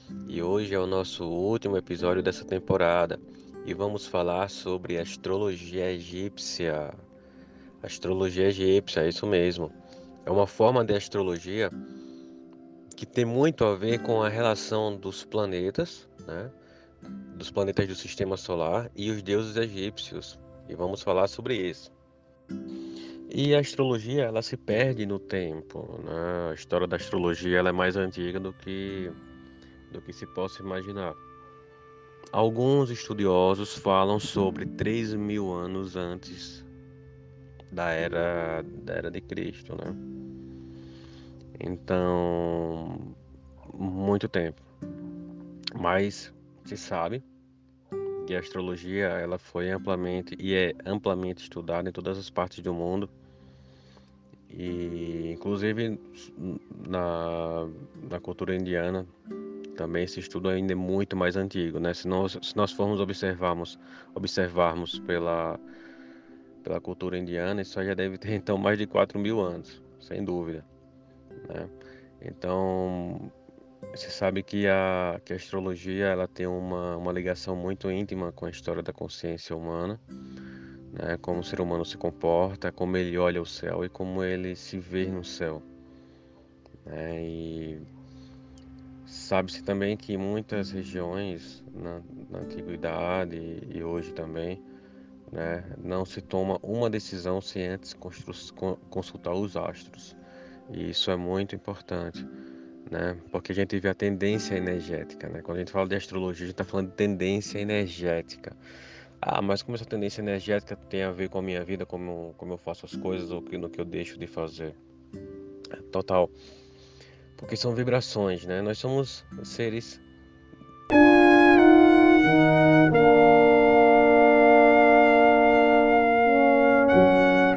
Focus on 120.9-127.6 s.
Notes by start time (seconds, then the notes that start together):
120.90 D4 F4 A#4 G#5
121.57 D#4 F#5
122.23 D#3 D#4
122.90 A#3 D4 F5
126.24 C#4
126.88 F#3 F#5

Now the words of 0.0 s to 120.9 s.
E hoje é o nosso último episódio dessa temporada e vamos falar sobre astrologia egípcia. Astrologia egípcia, é isso mesmo. É uma forma de astrologia que tem muito a ver com a relação dos planetas, né? Dos planetas do sistema solar e os deuses egípcios. E vamos falar sobre isso. E a astrologia, ela se perde no tempo, né? A história da astrologia, ela é mais antiga do que do que se possa imaginar. Alguns estudiosos falam sobre 3 mil anos antes da era, da era de Cristo, né? Então, muito tempo. Mas se sabe que a astrologia ela foi amplamente e é amplamente estudada em todas as partes do mundo e inclusive na, na cultura indiana também esse estudo ainda é muito mais antigo, né? Se nós, se nós formos observarmos, observarmos pela, pela cultura indiana, isso já deve ter então mais de 4 mil anos, sem dúvida. Né? Então, você sabe que a, que a astrologia ela tem uma, uma ligação muito íntima com a história da consciência humana né, como o ser humano se comporta, como ele olha o céu e como ele se vê no céu. Né, e sabe-se também que muitas regiões na, na antiguidade e, hoje também né, não se toma uma decisão sem antes consultar os astros. E isso é muito importante. Né? Porque a gente vê a tendência energética, né? Quando a gente fala de astrologia, a gente está falando de tendência energética. Ah, mas como essa tendência energética tem a ver com a minha vida, como, como eu faço as coisas ou no que eu deixo de fazer? É, total. Porque são vibrações, né? Nós somos seres